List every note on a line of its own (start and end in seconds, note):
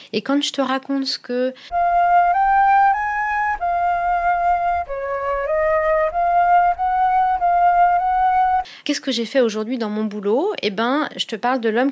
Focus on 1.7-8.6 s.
1.70 2.33 F5
2.33 2.93 G5
2.93 3.56 G#5
3.59 4.86 F5
4.86 5.47 C#5
5.47 6.10 D#5
6.11 6.74 F5
6.75 7.38 F#5
7.39 7.98 F5
7.98 8.61 F#5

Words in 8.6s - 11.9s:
qu'est-ce que j'ai fait aujourd'hui dans mon boulot, eh ben je te parle de l'homme